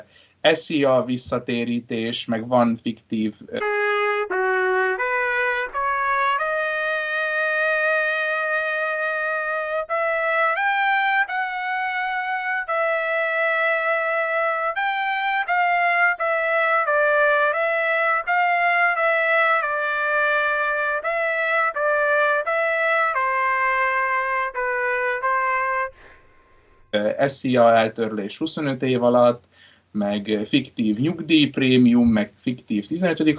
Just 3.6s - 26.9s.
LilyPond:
\new Staff \with { instrumentName = "trumpet" } { \time 4/4 \tempo 4 = 86 gis'4 fis'4 b'4 cis''4 | dis''1~ | dis''4 e''4 g''4 fis''4~ | fis''4 e''2. |
g''4 f''4 e''4 d''4 | e''4 f''4 e''4 d''4~ | d''4 e''4 d''4 e''4 | c''2 b'4 c''4 | }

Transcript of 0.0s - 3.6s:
SZIA visszatérítés, meg van fiktív